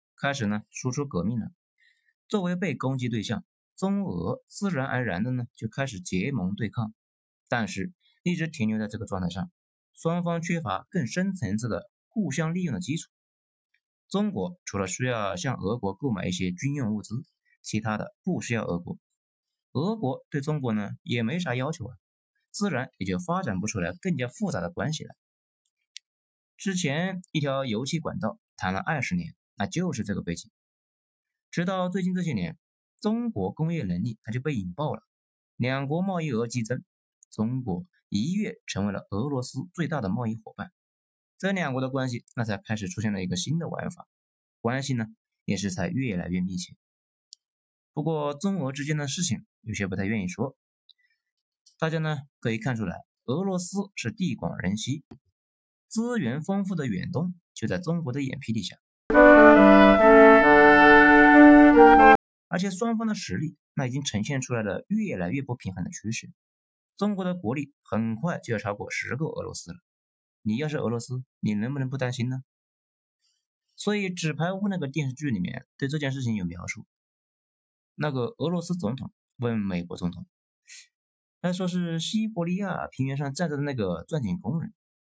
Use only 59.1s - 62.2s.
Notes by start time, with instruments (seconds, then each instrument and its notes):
59.10 bassoon B3, clarinet D4, oboe F#4, flute D5
59.34 bassoon A3
59.54 bassoon G3, oboe B4, flute E5
59.97 bassoon A3, clarinet C#4, oboe A4
60.40 bassoon D3, clarinet D4, flute F#5
61.32 bassoon D4
61.73 bassoon A#3, oboe A#4, flute G5
61.97 bassoon A3, oboe C5